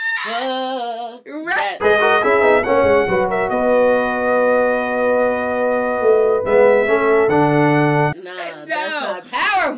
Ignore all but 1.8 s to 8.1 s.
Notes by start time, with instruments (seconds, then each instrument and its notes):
1.80 tuba G#3, trombone G#4, horn B4, trumpet D#5
2.00 trombone F#4, horn A#4
2.21 tuba C#4, trombone E4, horn G#4, trumpet E5
2.41 tuba B3, trombone D#4
2.63 tuba A#3, trombone C#4, horn C#5, trumpet F#5
2.82 tuba G#3
3.07 tuba F#3, trombone F#4, horn B4
3.29 horn A#4, trumpet E5
3.49 tuba B3, horn B4, trumpet D#5
6.01 tuba A3
6.45 tuba G#3, trombone B3, trumpet E5
6.85 tuba A3, trombone C#4, horn A4
7.28 tuba D3, trombone D4, trumpet F#5